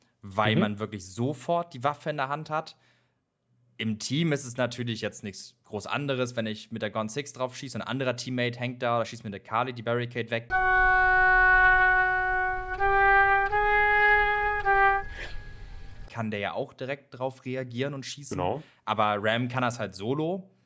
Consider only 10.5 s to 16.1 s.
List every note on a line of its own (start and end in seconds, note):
10.50 12.78 F#4
12.78 13.50 G4
13.50 14.64 G#4
14.64 15.02 G4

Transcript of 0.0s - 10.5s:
weil mhm. man wirklich sofort die Waffe in der Hand hat. Im Team ist es natürlich jetzt nichts groß anderes, wenn ich mit der Gun 6 drauf schieße, ein anderer Teammate hängt da oder schießt mit der Kali die Barricade weg,